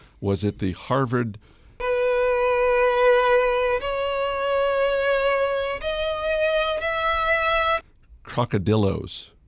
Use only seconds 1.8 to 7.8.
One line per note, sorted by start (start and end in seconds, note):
1.80 3.80 B4
3.80 5.80 C#5
5.81 6.80 D#5
6.80 7.80 E5